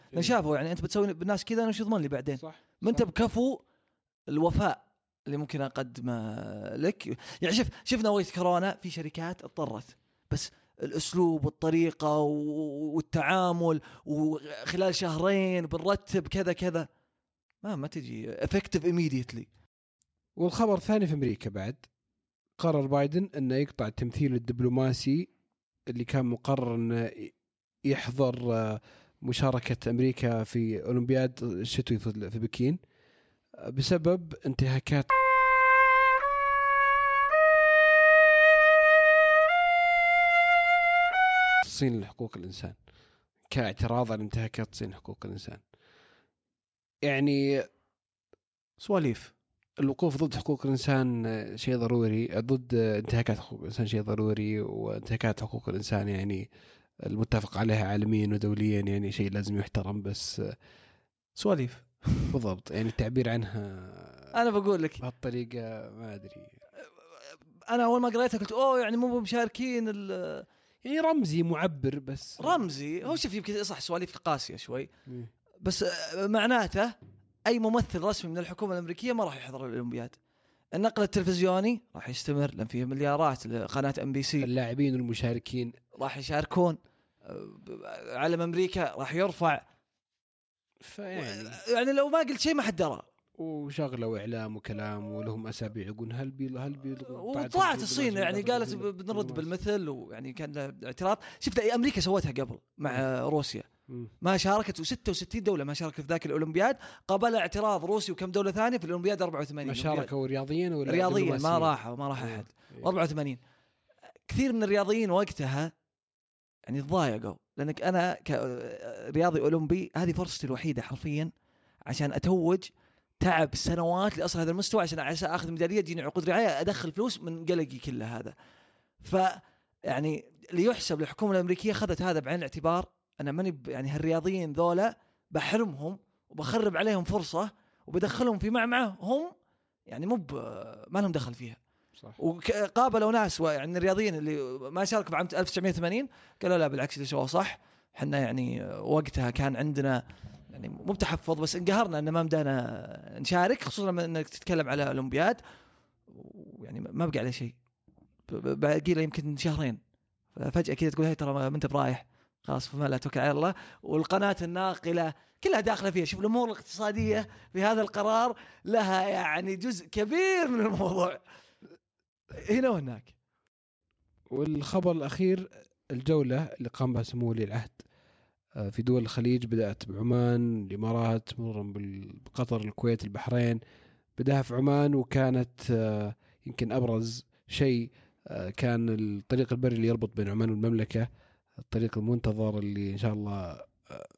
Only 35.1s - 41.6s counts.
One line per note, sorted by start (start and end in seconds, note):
35.10 36.19 C5
36.21 37.30 C#5
37.30 39.48 D#5
39.48 41.11 F5
41.11 41.63 F#5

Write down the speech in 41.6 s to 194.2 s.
الصين لحقوق الإنسان كاعتراض على انتهاكات الصين لحقوق الإنسان. يعني سواليف. الوقوف ضد حقوق الإنسان شيء ضروري ضد انتهاكات حقوق الإنسان شيء ضروري وانتهاكات حقوق الإنسان يعني المتفق عليها عالميا ودوليا يعني شيء لازم يحترم بس سواليف. بالضبط يعني التعبير عنها أنا بقول لك. بهالطريقة ما أدري. أنا أول ما قريتها قلت أوه يعني مو مشاركين ال- يعني رمزي معبر بس. رمزي؟ هو شوف يمكن صح سواليف قاسية شوي. إيه. بس آه، معناته أي ممثل رسمي من الحكومة الأمريكية ما راح يحضر الأولمبياد. النقل التلفزيوني راح يستمر لأن فيه مليارات لقناة NBC اللاعبين والمشاركين. راح يشاركون آه، علم أمريكا راح يرفع. فيعني. يعني لو ما قلت شيء ما حد درى. وشغلة وإعلام وكلام ولهم أسابيع يقول هل بي هل بعد وطلعت الصين يعني قالت؟ بنرد بالمثل ويعني كان اعتراض شفت أمريكا سوتها قبل مع روسيا. ما شاركت و66 دولة ما شاركت في ذاك الأولمبياد قابل اعتراض روسي وكم دولة ثانية في الأولمبياد 84 ما شاركوا رياضيا ولا رياضيا ما؟ راحوا ما راح أحد إيه. 84 كثير من الرياضيين وقتها يعني تضايقوا لأنك أنا كرياضي أولمبي هذه فرصتي الوحيدة حرفيا عشان أتوج تعب سنوات لأصل هذا المستوى عشان عشان أخذ ميدالية تجيني عقود رعاية أدخل فلوس من قلقي كله هذا. ف يعني ليحسب للحكومه الأمريكية اخذت هذا بعين الاعتبار. أنا ماني يعني هالرياضيين ذولا بحرمهم وبخرب عليهم فرصة وبدخلهم في معمعه هم يعني مو ما لهم دخل فيها. صح. وقابلوا ناس يعني الرياضيين اللي ما شاركوا بعام 1980 قالوا لا بالعكس اللي سواه صح. إحنا يعني وقتها كان عندنا يعني مو بتحفظ بس انقهرنا ان ما مدانا نشارك خصوصا لما إنك تتكلم على اولمبياد ويعني ما بقى عليه شيء. باقي له يمكن شهرين. فجاه كذا تقول هي ترى ما أنت برايح. خلاص فما لا توكل على الله. والقناة الناقلة كلها داخلة فيها. شوف الأمور الاقتصادية في هذا القرار لها يعني جزء كبير من الموضوع. هنا وهناك. والخبر الأخير الجولة اللي قام بها سمو ولي العهد. في دول الخليج بدأت بعمان الإمارات مرورا بال- بقطر الكويت البحرين. بدأها في عمان وكانت آه، يمكن أبرز شيء آه، كان الطريق البري اللي يربط بين عمان والمملكة الطريق المنتظر اللي إن شاء الله آه،